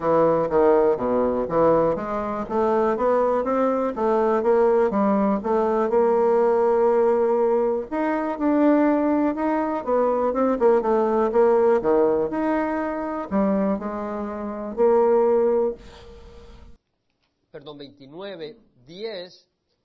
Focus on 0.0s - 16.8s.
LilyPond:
\new Staff \with { instrumentName = "bassoon" } { \time 4/4 \tempo 4 = 122 e4 dis4 b,4 e4 | gis4 a4 b4 c'4 | a4 ais4 g4 a4 | ais1 |
dis'4 d'2 dis'4 | b4 c'8 ais8 a4 ais4 | dis4 dis'2 g4 | gis2 ais2 | }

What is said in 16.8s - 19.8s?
perdón, 29, 10,